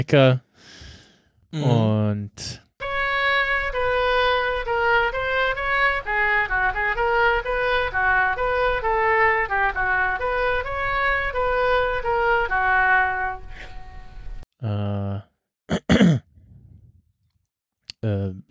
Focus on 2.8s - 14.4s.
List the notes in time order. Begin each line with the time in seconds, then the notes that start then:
2.80 C#5
3.73 B4
4.66 A#4
5.12 C5
5.55 C#5
6.05 G#4
6.49 F#4
6.74 G#4
6.96 A#4
7.44 B4
7.92 F#4
8.36 B4
8.82 A4
9.49 G4
9.74 F#4
10.19 B4
10.64 C#5
11.33 B4
12.03 A#4
12.49 F#4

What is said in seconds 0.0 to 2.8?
Ecker Mhm. und